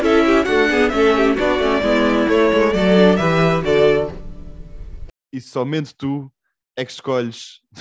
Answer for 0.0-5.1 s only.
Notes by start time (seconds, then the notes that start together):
0.00 C#4 E4 A4 E5
0.25 G4
0.44 A3 D4 F#4 F#5
0.69 B3 G#4
0.89 A3 C#4 E5
0.95 A4
1.16 G4
1.34 B3 D4 F#4 D5
1.59 A3 C#4
1.82 G#3 B3 E4
2.27 A3 C#5
2.52 G#3
2.73 F#3 A4 D5
2.96 D4
3.16 E3 G4 B4 E5
3.62 D3 F#4 A4 D5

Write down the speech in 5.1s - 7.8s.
e somente tu é que escolhes